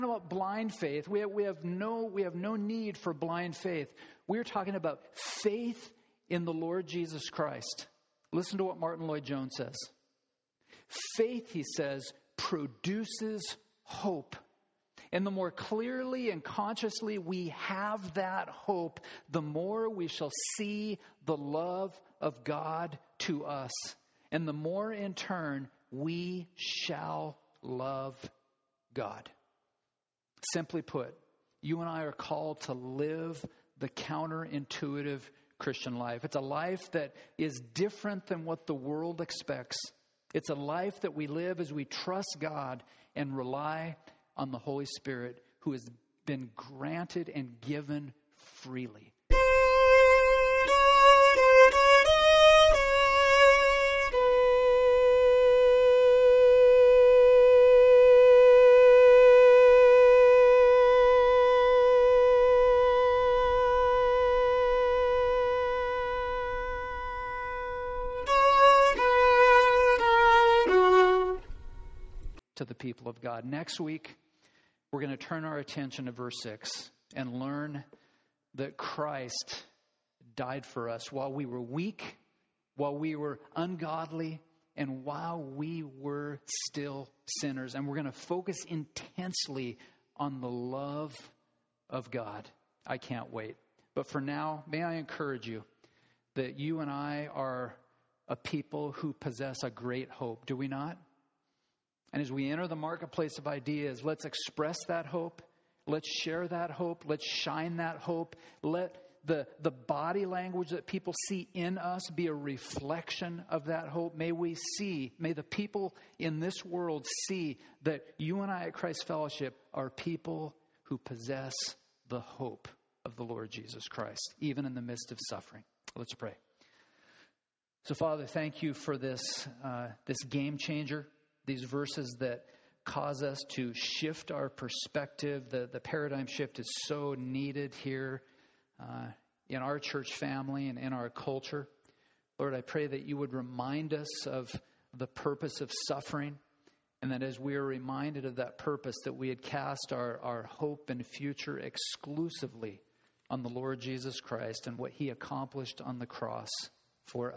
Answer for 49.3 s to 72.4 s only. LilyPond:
\new Staff \with { instrumentName = "violin" } { \time 4/4 \tempo 4 = 87 c''2 cis''4 c''8 cis''8 | dis''4 cis''2 b'4~ | b'1~ | b'1~ |
b'1~ | b'1~ | b'2.~ b'8 cis''8~ | cis''8 b'4. ais'4 fis'4 | }